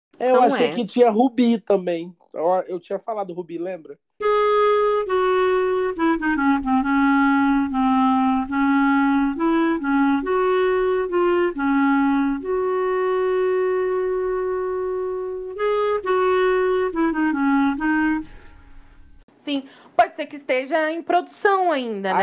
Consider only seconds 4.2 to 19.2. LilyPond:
\new Staff \with { instrumentName = "clarinet" } { \time 4/4 \tempo 4 = 137 gis'2 fis'2 | e'8 dis'8 cis'8 c'8 cis'2 | c'4.~ c'16 cis'2 e'16~ | e'8. cis'4 fis'2 f'16~ |
f'8. cis'2 fis'4~ fis'16~ | fis'1~ | fis'2 gis'4 fis'4~ | fis'4 e'8 dis'8 cis'4 dis'4 | }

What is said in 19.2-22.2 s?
Sim, pode ser que esteja em produção ainda, né?